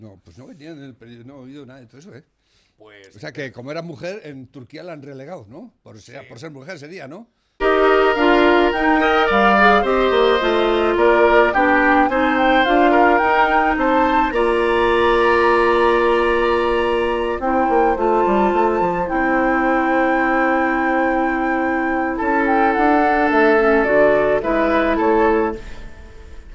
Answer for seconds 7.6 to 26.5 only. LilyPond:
<<
  \new Staff \with { instrumentName = "flute" } { \time 4/4 \tempo 4 = 107 dis''4 f''4 g''4 f''4 | dis''2 d''4 g''4 | gis''8 g''8 f''4 g''4 a''4 | ais''1~ |
ais''4. g''4 a''4.~ | a''8 g''2.~ g''8~ | g''2 a''8 g''8 fis''4 | e''4 d''4 e''4 cis''4 | }
  \new Staff \with { instrumentName = "oboe" } { \time 4/4 ais'2~ ais'8 dis''8 d''4 | c''2 ais'4 g'4 | c''4. ais'4. c''4 | d''1~ |
d''4. c''2~ c''8~ | c''1~ | c''2 a'2~ | a'2 b'4 a'4 | }
  \new Staff \with { instrumentName = "clarinet" } { \time 4/4 g'4 f'4 dis'8 ais'4 gis'8 | g'4 f'2 d'4 | dis'4 f'4 dis'2 | f'1~ |
f'4. e'4 f'4.~ | f'8 e'2.~ e'8~ | e'2.~ e'8 d'8~ | d'8 cis'8 fis'4 e'2 | }
  \new Staff \with { instrumentName = "bassoon" } { \time 4/4 dis'4 d'4 dis'4 g4 | c'8 ais8 a4 ais4 b4 | c'4 d'4 dis'4 c'4 | ais1~ |
ais4. c'8 ais8 a8 g8 a8 | f8 c'2.~ c'8~ | c'2 cis'4 d'4 | a4 d4 gis4 a4 | }
>>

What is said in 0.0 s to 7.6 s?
No, pues no venía en el periódico, no he oído nada de todo eso, ¿eh? Pues O sea que como era mujer, en Turquía la han relegado, ¿no? Por, ser- Sí. por ser mujer sería, ¿no?